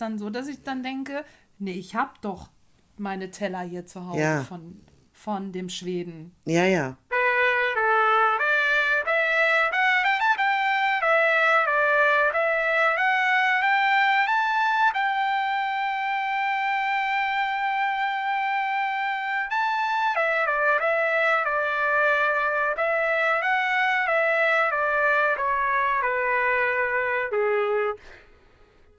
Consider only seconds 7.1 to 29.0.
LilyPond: \new Staff \with { instrumentName = "trumpet" } { \time 4/4 \tempo 4 = 92 b'4 a'4 d''4 e''4 | fis''8 g''16 a''16 g''4 e''4 d''4 | e''4 fis''4 g''4 a''4 | g''1~ |
g''2. a''4 | e''8 d''8 e''4 d''2 | e''4 fis''4 e''4 d''4 | cis''4 b'2 gis'4 | }